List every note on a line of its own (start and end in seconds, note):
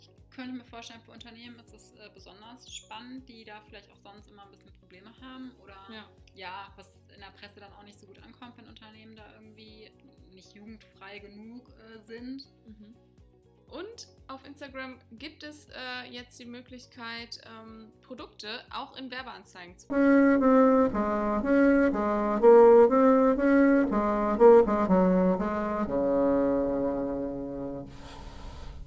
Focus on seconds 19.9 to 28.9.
19.90 20.39 C#4
20.39 20.89 C4
20.93 21.42 G#3
21.42 21.92 C#4
21.92 22.40 G#3
22.40 22.88 A#3
22.88 23.36 C4
23.36 23.85 C#4
23.90 24.38 G#3
24.38 24.62 A#3
24.66 24.87 G#3
24.87 25.37 F#3
25.38 25.86 G#3
25.86 27.85 C#3